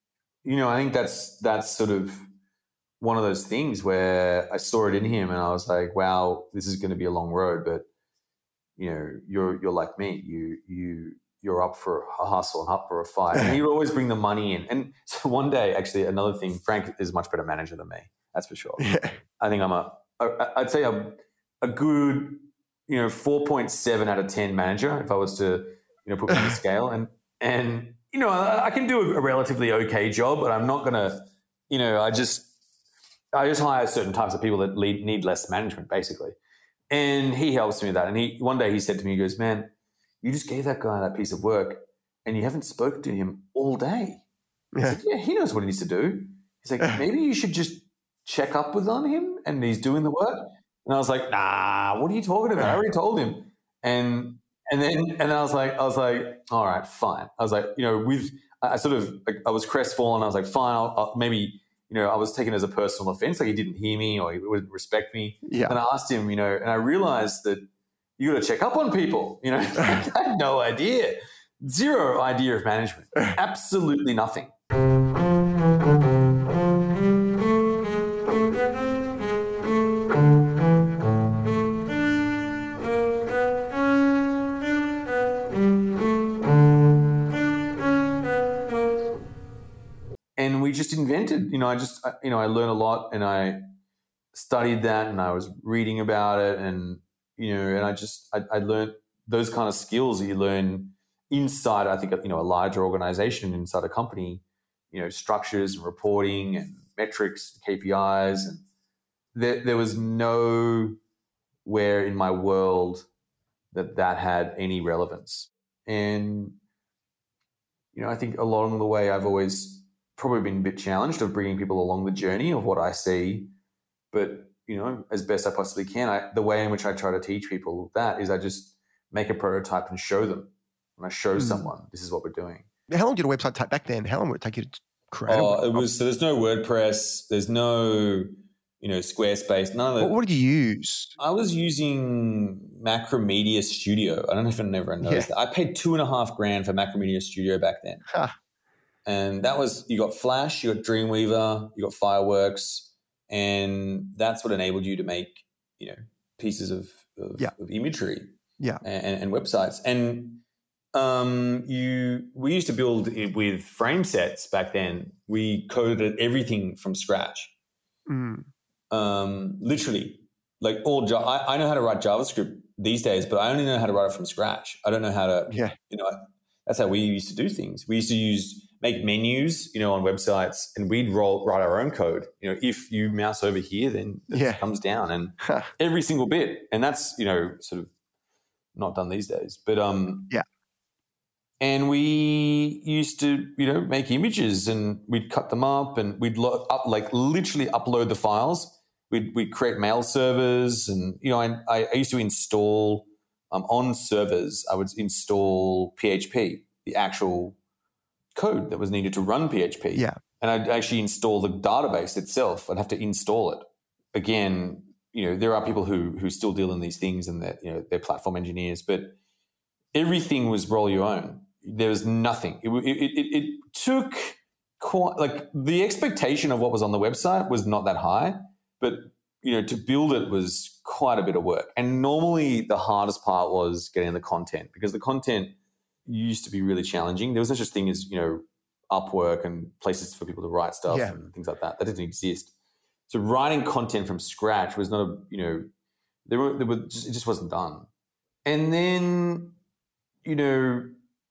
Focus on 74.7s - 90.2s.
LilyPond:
\new Staff \with { instrumentName = "double bass" } { \time 4/4 \tempo 4 = 133 c4 f4 e8 d8 c4 | f4 g4 a4 gis4 | a8 b8 c'4 gis4 a4 | d4 e4 a,4 a4 |
d'2 ais4 b4 | cis'2 d'4 b4 | g4 a4 d2 | d'4 cis'4 b4 ais4 | }